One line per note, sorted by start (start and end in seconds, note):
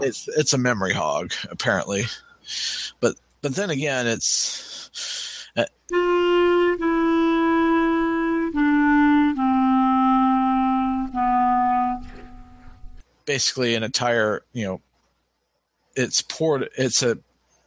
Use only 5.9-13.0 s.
5.90 6.77 F4
6.78 8.52 E4
8.52 9.34 D4
9.34 11.08 C4
11.12 11.99 B3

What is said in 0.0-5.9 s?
it's it's a memory hog apparently. But but then again, it's uh,